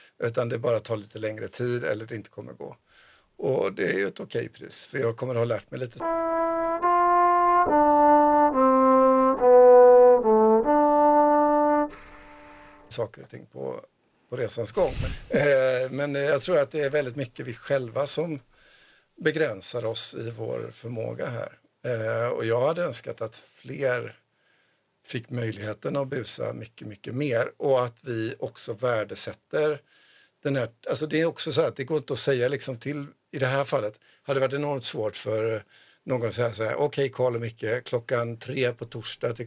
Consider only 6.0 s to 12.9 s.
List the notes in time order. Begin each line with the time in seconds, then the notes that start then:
6.00 E4
6.81 F4
7.68 D4
8.52 C4
9.39 B3
10.21 A3
10.63 D4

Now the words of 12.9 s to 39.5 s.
saker och ting på, på resans gång. Eh, men jag tror att det är väldigt mycket vi själva som begränsar oss i vår förmåga här. Eh, och jag hade önskat att fler fick möjligheten att busa mycket, mycket mer och att vi också värdesätter den här, alltså det är också så att det går inte att säga liksom till, i det här fallet, hade varit enormt svårt för någon att säga så här, okej okay, Karl och Micke, klockan tre på torsdag till